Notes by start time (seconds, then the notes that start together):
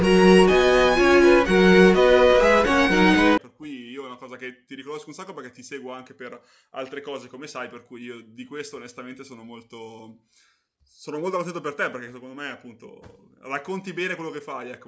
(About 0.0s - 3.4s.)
0.00 F#3 F#4 A#4 A#5
0.47 B3 D#5 G#5
0.94 C#4 F4 C#5
1.23 B4
1.45 F#3 F#4 A#4 F#5
1.94 B3 B4 D#5
2.32 A#3
2.39 G#3 G#4 E5
2.64 A#3 C#4 C#5 F#5
2.88 F#3 D#4 A#4
3.15 G#3 B4